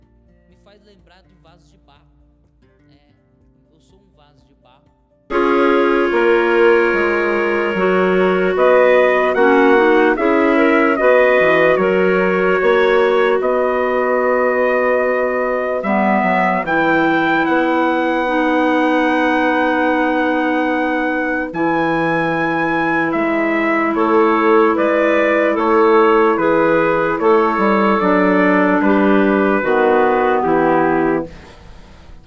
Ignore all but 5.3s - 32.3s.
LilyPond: <<
  \new Staff \with { instrumentName = "trumpet" } { \time 4/4 \tempo 4 = 74 cis''1 | dis''4 fis''4 e''4 dis''4 | cis''2 dis''2~ | dis''4 e''4 g''4 fis''4~ |
fis''1 | gis''2 e''4 cis''4 | d''4 cis''4 b'4 cis''4 | d''4 b'2 g'4 | }
  \new Staff \with { instrumentName = "clarinet" } { \time 4/4 gis'4 ais'2. | b'4 fis'4 gis'8 ais'8 b'4 | ais'4 cis''4 b'2~ | b'1~ |
b'1~ | b'2. a'4 | b'4 a'4 gis'4 a'4~ | a'4 g'4 fis'4 e'4 | }
  \new Staff \with { instrumentName = "clarinet" } { \time 4/4 f'2. fis'4~ | fis'4 cis'8 dis'8 e'4 fis'4~ | fis'1~ | fis'4 b4 e'2 |
dis'1 | e'1~ | e'1 | d'2 b2 | }
  \new Staff \with { instrumentName = "bassoon" } { \time 4/4 cis'4 ais4 gis4 fis4 | b4 ais4 cis'4 b8 e8 | fis4 ais4 b2~ | b4 g8 fis8 e4 b4~ |
b1 | e2 gis4 a4 | gis4 a4 e4 a8 g8 | fis4 g4 dis4 e4 | }
>>